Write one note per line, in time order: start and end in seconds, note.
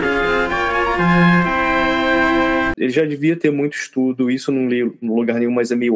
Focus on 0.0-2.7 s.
0.00 0.24 C#4
0.00 1.42 F4
0.00 0.50 G#4
0.00 0.49 F5
0.26 0.50 C4
0.49 0.98 A#3
0.49 0.98 C#5
0.49 0.73 G5
0.73 0.85 G#5
0.85 0.97 A#5
0.98 1.45 F3
0.98 2.74 C5
0.98 1.45 G#5
1.42 2.74 C4
1.42 2.73 E4
1.42 2.74 G5